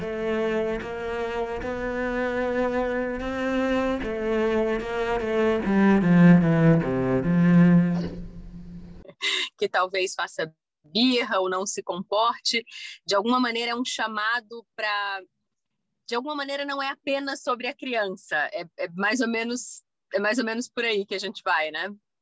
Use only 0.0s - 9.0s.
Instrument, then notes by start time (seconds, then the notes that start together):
cello
0.00 A3
0.81 A#3
1.62 B3
3.20 C4
4.03 A3
4.80 A#3
5.20 A3
5.65 G3
6.01 F3
6.41 E3
6.83 C3
7.23 F3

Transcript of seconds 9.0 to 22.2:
que talvez faça birra ou não se comporte, de alguma maneira é um chamado para de alguma maneira não é apenas sobre a criança, é, é, mais ou menos é mais ou menos por aí que a gente vai, né?